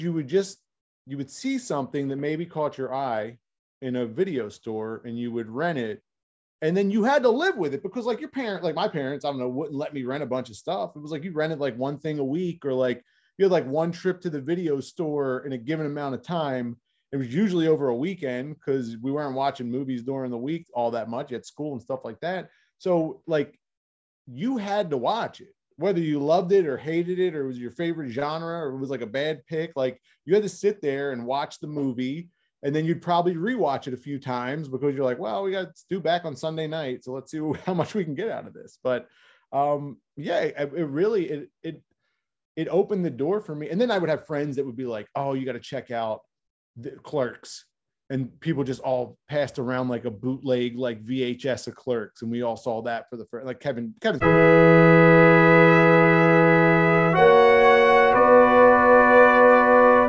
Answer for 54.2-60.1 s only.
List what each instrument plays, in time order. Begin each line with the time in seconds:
54.20 tuba E3, trombone G#4, horn B4, trumpet E5
57.12 tuba A#3, trombone F#4, horn C#5, trumpet F#5
58.13 tuba B3, horn B4, trumpet D5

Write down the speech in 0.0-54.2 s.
you would just you would see something that maybe caught your eye in a video store and you would rent it. And then you had to live with it because like your parent like my parents i don't know wouldn't let me rent a bunch of stuff. It was like you rented like one thing a week or like you had like one trip to the video store in a given amount of time. It was usually over a weekend because we weren't watching movies during the week all that much at school and stuff like that. So like you had to watch it whether you loved it or hated it or it was your favorite genre or it was like a bad pick like you had to sit there and watch the movie and then you'd probably rewatch it a few times because you're like well we got to do back on sunday night so let's see how much we can get out of this. But um yeah it, it really it it it opened the door for me. And then i would have friends that would be like oh you got to check out the clerks and people just all passed around like a bootleg like vhs of clerks and we all saw that for the first like kevin kevin